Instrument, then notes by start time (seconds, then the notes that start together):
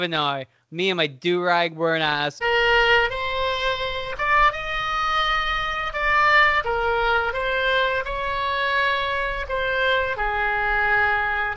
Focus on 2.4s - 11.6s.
oboe
2.40 A#4
3.10 C5
4.18 D5
4.52 D#5
5.93 D5
6.64 A#4
7.33 C5
8.05 C#5
9.48 C5
10.16 G#4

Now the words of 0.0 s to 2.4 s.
of it now? Me and my do-rag wearing ass